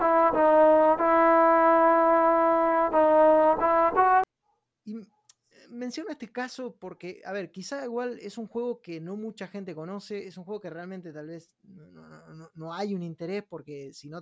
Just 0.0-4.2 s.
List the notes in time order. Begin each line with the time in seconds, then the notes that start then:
0.00 E4
0.33 D#4
0.98 E4
2.92 D#4
3.60 E4
3.96 F#4